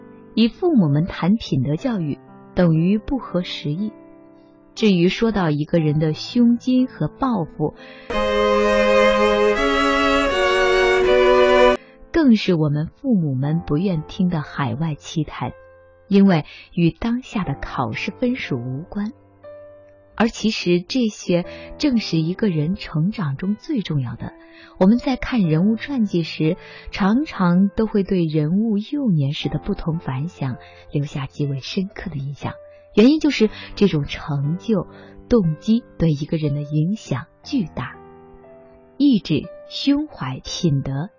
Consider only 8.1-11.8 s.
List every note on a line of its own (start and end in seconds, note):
8.10 9.57 G#3
8.10 10.31 G#4
8.10 9.56 C5
8.10 9.54 D#5
9.54 10.29 C#4
9.54 11.03 C#5
9.54 10.27 E5
10.29 11.03 A#3
10.29 11.76 F#4
10.29 11.04 F#5
11.04 11.76 B3
11.04 11.76 B4
11.04 11.76 D5